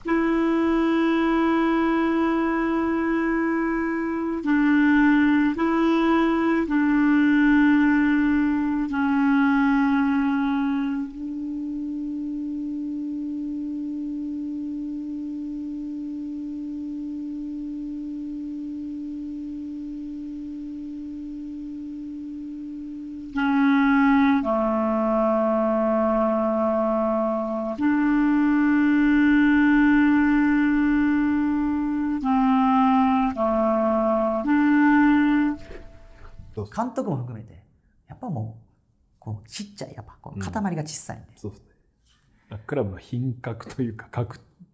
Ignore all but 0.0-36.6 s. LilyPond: \new Staff \with { instrumentName = "clarinet" } { \time 4/4 \tempo 4 = 54 e'1 | d'4 e'4 d'2 | cis'2 d'2~ | d'1~ |
d'1~ | d'4 cis'4 a2~ | a4 d'2.~ | d'4 c'4 a4 d'4 | }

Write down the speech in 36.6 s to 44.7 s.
監督も含めてやっぱもうこのちっちゃいやっぱこの塊が小さいんで、そうですね。まあクラブの品格というか、格、